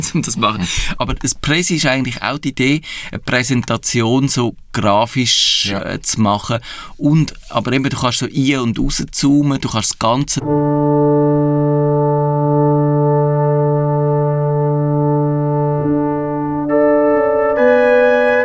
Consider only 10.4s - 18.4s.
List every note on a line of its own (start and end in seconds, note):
10.40 15.79 D3
10.40 16.68 D4
10.40 16.68 A4
10.40 17.55 F#5
15.81 17.14 D4
16.68 17.56 A4
16.68 18.45 D5
17.14 17.58 C#4
17.55 18.45 B3
17.55 18.45 B4
17.55 18.45 G#5